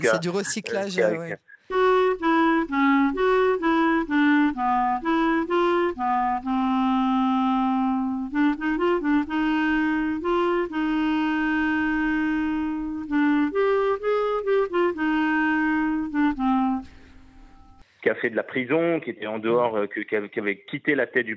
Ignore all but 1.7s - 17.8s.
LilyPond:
\new Staff \with { instrumentName = "clarinet" } { \time 4/4 \tempo 4 = 127 fis'4 e'4 cis'4 fis'4 | e'4 d'4 b4 e'4 | f'4 b4 c'2~ | c'2 d'8 dis'8 f'8 d'8 |
dis'2 f'4 dis'4~ | dis'1 | d'4 g'4 gis'4 g'8 f'8 | dis'2~ dis'8 d'8 c'4 | }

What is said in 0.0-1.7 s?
du recyclage qui a